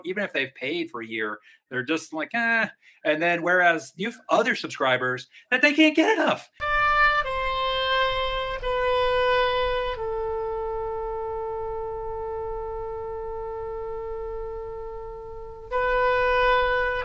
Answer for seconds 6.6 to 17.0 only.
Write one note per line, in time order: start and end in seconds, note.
6.60 7.24 D5
7.24 8.59 C5
8.62 9.97 B4
9.97 15.70 A4
15.70 17.05 B4